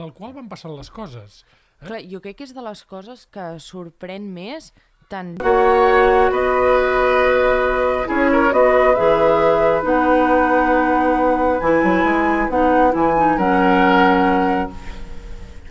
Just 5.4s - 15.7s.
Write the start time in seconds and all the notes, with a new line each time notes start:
5.40 A#3 F#4 C#5 F#5
6.30 B3 B4 D#5
8.04 C#4 E4 G#4 C#5
8.32 A#4
8.50 B3 F#4 B4 D#5
8.94 E3 G#4 E5
9.81 B3 D#4 F#5
11.60 E3 E4 G#5
11.83 F#3
12.04 G#3
12.49 B3 D#4 F#5
12.90 E3 E4 G#5
13.16 D#4
13.36 F#3 C#4 A#4 F#5